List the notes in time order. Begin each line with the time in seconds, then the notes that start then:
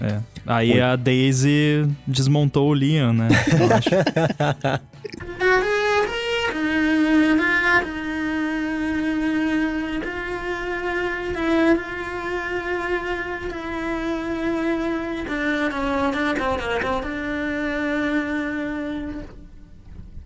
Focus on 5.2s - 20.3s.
5.20 F4
5.40 F#4
5.62 G#4
6.06 A#4
6.51 D#4
7.38 F4
7.82 D#4
10.04 F4
11.34 E4
11.76 F4
13.50 E4
15.28 D4
15.71 C#4
16.13 D4
16.39 C4
16.59 A#3
16.82 C4
17.02 D4